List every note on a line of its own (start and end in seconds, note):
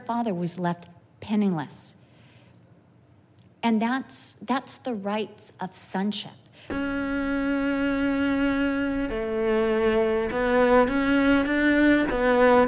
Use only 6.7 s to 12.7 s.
6.70 9.09 C#4
9.09 10.29 A3
10.31 10.88 B3
10.88 11.45 C#4
11.45 12.05 D4
12.10 12.67 B3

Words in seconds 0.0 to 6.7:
father was left penniless. And that's, that's the rights of sonship.